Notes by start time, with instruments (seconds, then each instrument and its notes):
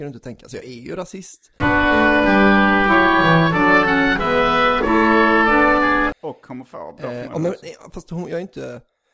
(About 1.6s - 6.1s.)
1.60 double bass B3, saxophone D4, oboe F#4 B4
1.91 double bass A3
2.24 double bass G3, oboe G4
2.86 double bass F#3, saxophone E4, oboe C#5
3.22 double bass E3
3.50 double bass F#3, saxophone D4, oboe A4 D5
3.85 saxophone C#4, oboe F#5
4.15 double bass G#3, saxophone B3, oboe B4 E5
4.81 double bass A3, saxophone E4, oboe A4 C#5
5.45 double bass B3, saxophone D4, oboe D5
5.80 oboe G#4